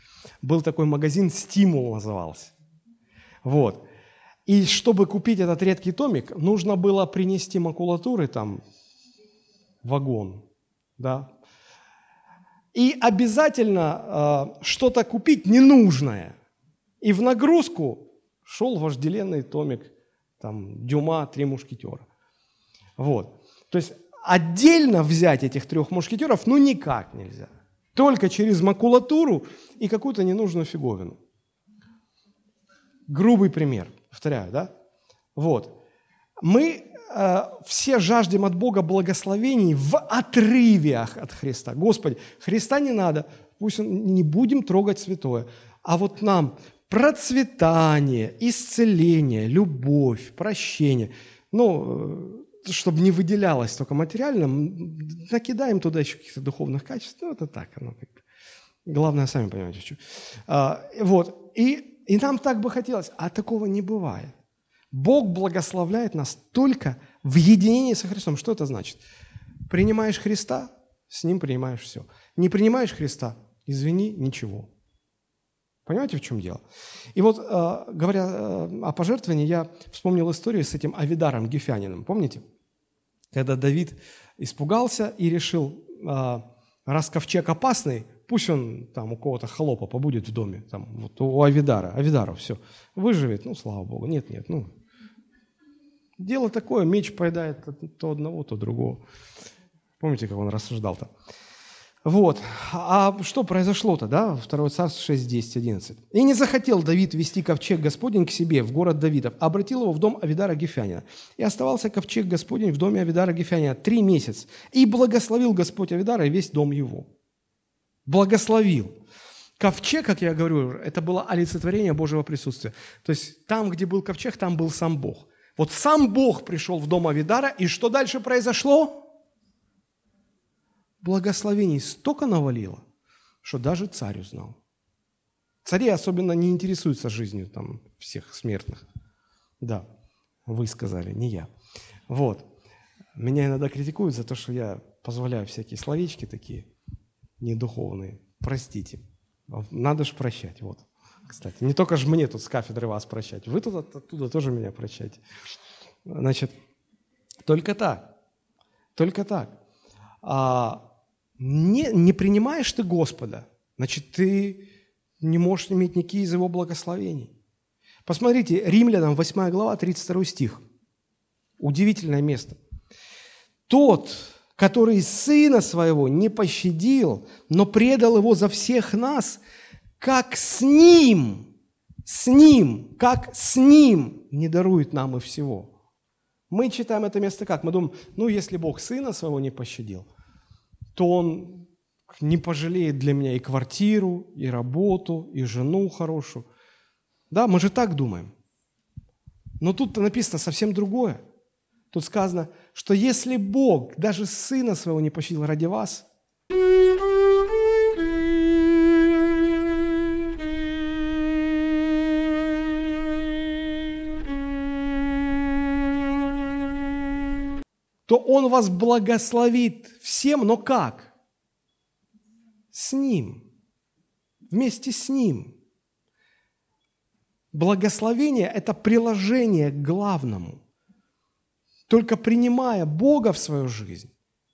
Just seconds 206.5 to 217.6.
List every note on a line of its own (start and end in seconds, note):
206.50 206.97 F#4
206.98 207.47 G4
207.48 207.96 A4
207.96 210.37 E4
210.37 214.24 D#4
214.25 217.62 C#4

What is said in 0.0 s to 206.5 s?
был такой магазин «Стимул» назывался. Вот. И чтобы купить этот редкий томик, нужно было принести макулатуры там вагон, да. И обязательно э, что-то купить ненужное. И в нагрузку шел вожделенный томик там Дюма «Три мушкетера». Вот. То есть отдельно взять этих трех мушкетеров ну никак нельзя. Только через макулатуру и какую-то ненужную фиговину. Грубый пример– Повторяю, да? Вот. Мы э, все жаждем от Бога благословений в отрывях от Христа. Господи, Христа не надо, пусть не будем трогать святое. А вот нам процветание, исцеление, любовь, прощение, ну, э, чтобы не выделялось только материально, накидаем туда еще каких-то духовных качеств. Ну, это так, оно. Главное, сами понимаете, что. А, вот. И и нам так бы хотелось, а такого не бывает. Бог благословляет нас только в единении со Христом. Что это значит? Принимаешь Христа, с Ним принимаешь все. Не принимаешь Христа, извини, ничего. Понимаете, в чем дело? И вот, э, говоря э, о пожертвовании, я вспомнил историю с этим Авидаром Гефяниным. Помните? Когда Давид испугался и решил, э, раз ковчег опасный, Пусть он там у кого-то холопа побудет в доме, там, вот у Авидара, Авидара, все, выживет, ну, слава Богу. Нет, нет, ну, дело такое, меч поедает то одного, то другого. Помните, как он рассуждал-то? Вот. А что произошло-то, да? 2 Царство 6, 10, 11. «И не захотел Давид вести ковчег Господень к себе в город Давидов, а обратил его в дом Авидара Гефянина. И оставался ковчег Господень в доме Авидара Гефянина три месяца. И благословил Господь Авидара и весь дом его» благословил. Ковчег, как я говорю, это было олицетворение Божьего присутствия. То есть там, где был ковчег, там был сам Бог. Вот сам Бог пришел в дом Авидара, и что дальше произошло? Благословений столько навалило, что даже царь узнал. Цари особенно не интересуются жизнью там, всех смертных. Да, вы сказали, не я. Вот. Меня иногда критикуют за то, что я позволяю всякие словечки такие– недуховные. Простите. Надо же прощать. Вот. Кстати, не только же мне тут с кафедры вас прощать. Вы тут оттуда тоже меня прощайте. Значит, только так. Только так. А, не, не принимаешь ты Господа, значит, ты не можешь иметь никакие из Его благословений. Посмотрите, Римлянам 8 глава, 32 стих. Удивительное место. Тот, который Сына Своего не пощадил, но предал Его за всех нас, как с Ним, с Ним, как с Ним не дарует нам и всего. Мы читаем это место как? Мы думаем, ну, если Бог Сына Своего не пощадил, то Он не пожалеет для меня и квартиру, и работу, и жену хорошую. Да, мы же так думаем. Но тут написано совсем другое– Тут сказано, что если Бог даже Сына Своего не пощадил ради вас,